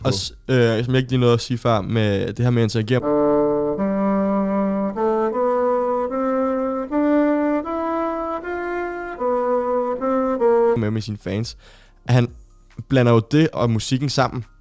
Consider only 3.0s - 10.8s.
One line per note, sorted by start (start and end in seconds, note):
3.00 3.76 D3
3.76 4.93 G3
4.94 5.31 A3
5.31 6.09 B3
6.09 6.86 C4
6.90 7.63 D4
7.63 8.41 E4
8.42 9.17 F4
9.17 9.95 B3
9.99 10.38 C4
10.38 10.76 A#3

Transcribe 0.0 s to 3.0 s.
og øh, som jeg ikke lige nåede at sige før, med det her med at interagere